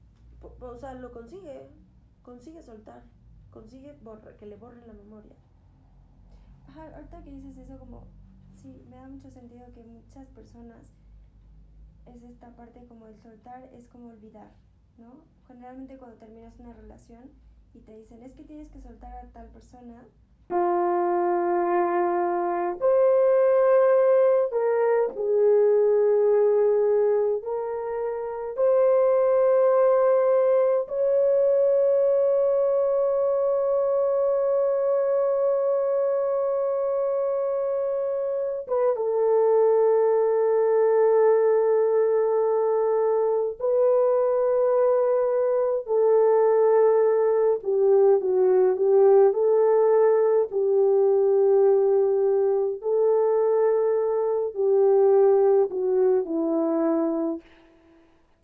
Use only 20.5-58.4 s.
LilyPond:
\new Staff \with { instrumentName = "horn" } { \time 4/4 \tempo 4 = 52 f'2 c''4. ais'8 | gis'2 ais'4 c''4~ | c''4 cis''2.~ | cis''2.~ cis''8. b'16 |
a'1 | b'2 a'4. g'8 | fis'8 g'8 a'4 g'2 | a'4. g'4 fis'8 e'4 | }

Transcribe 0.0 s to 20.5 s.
o sea, lo consigue, consigue soltar, consigue borra- que le borren la memoria. Ajá, ahorita que dices eso, como, sí, me da mucho sentido que muchas personas es esta parte como el soltar, es como olvidar, ¿no? Generalmente cuando terminas una relación y te dicen, es que tienes que soltar a tal persona,